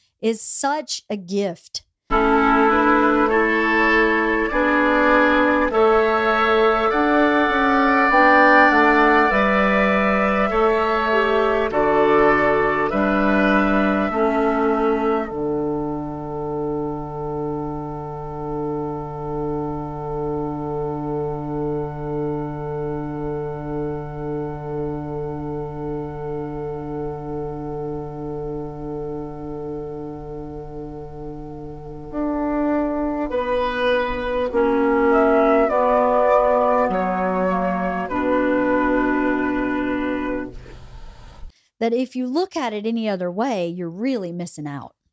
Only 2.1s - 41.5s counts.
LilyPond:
<<
  \new Staff \with { instrumentName = "flute" } { \time 4/4 \tempo 4 = 50 a'8 b'8 cis''4 d''4 e''4 | fis''4 g''8 fis''8 e''2 | d''4 e''2 fis''4~ | fis''1~ |
fis''1~ | fis''1~ | fis''2.~ fis''8 e''8 | d''4 cis''4 b'2 | }
  \new Staff \with { instrumentName = "oboe" } { \time 4/4 e'4 a'4 gis'4 cis''4 | d''2. cis''4 | a'4 b'4 a'2~ | a'1~ |
a'1~ | a'1~ | a'2 b'4 fis'4~ | fis'1 | }
  \new Staff \with { instrumentName = "clarinet" } { \time 4/4 cis'8 d'8 e'4 d'4 a'4~ | a'4 d'4 b'4 a'8 g'8 | fis'4 d'4 cis'4 d'4~ | d'1~ |
d'1~ | d'1~ | d'2. cis'4 | b4. ais8 d'2 | }
  \new Staff \with { instrumentName = "bassoon" } { \time 4/4 a2 b4 a4 | d'8 cis'8 b8 a8 g4 a4 | d4 g4 a4 d4~ | d1~ |
d1~ | d1~ | d4 d'4 b4 ais4 | b4 fis4 b,2 | }
>>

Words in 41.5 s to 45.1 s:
that if you look at it any other way, you're really missing out